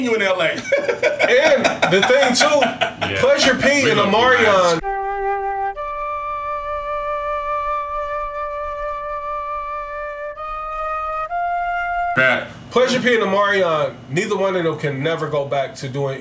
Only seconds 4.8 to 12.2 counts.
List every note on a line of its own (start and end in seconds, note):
4.82 5.74 G4
5.74 10.35 D5
10.35 11.27 D#5
11.28 12.16 F5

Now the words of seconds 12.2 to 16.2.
mad Omarion. Pleasure P and Omarion, neither one of them can never go back to doing